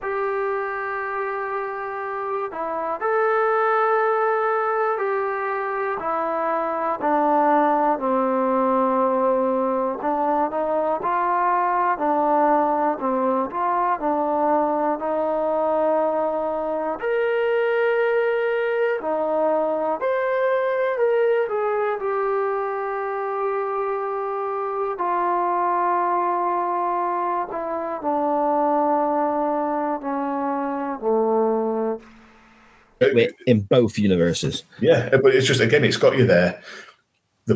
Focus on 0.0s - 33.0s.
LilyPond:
\new Staff \with { instrumentName = "trombone" } { \time 4/4 \tempo 4 = 60 g'2~ g'8 e'8 a'4~ | a'4 g'4 e'4 d'4 | c'2 d'8 dis'8 f'4 | d'4 c'8 f'8 d'4 dis'4~ |
dis'4 ais'2 dis'4 | c''4 ais'8 gis'8 g'2~ | g'4 f'2~ f'8 e'8 | d'2 cis'4 a4 | }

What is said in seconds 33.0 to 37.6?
nitwit in both universes. Yeah, but it's just again, it's got you there. The